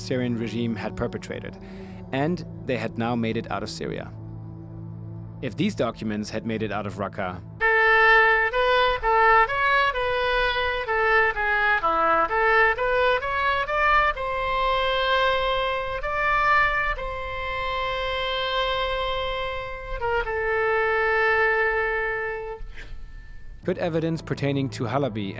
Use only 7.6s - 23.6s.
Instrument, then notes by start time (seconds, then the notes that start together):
oboe
7.60 A4
8.51 B4
9.02 A4
9.47 C#5
9.93 B4
10.86 A4
11.35 G#4
11.81 E4
12.29 A4
12.76 B4
13.21 C#5
13.66 D5
14.15 C5
16.02 D5
16.96 C5
20.00 A#4
20.25 A4